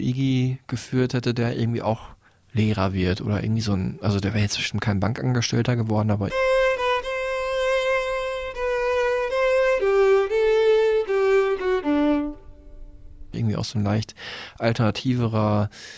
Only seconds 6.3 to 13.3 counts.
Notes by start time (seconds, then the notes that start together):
6.30 C5
6.77 B4
7.02 C5
8.55 B4
9.30 C5
9.80 G4
10.29 A4
11.07 G4
11.59 F#4
11.83 D4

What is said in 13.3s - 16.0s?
irgendwie auch so ein leicht alternativerer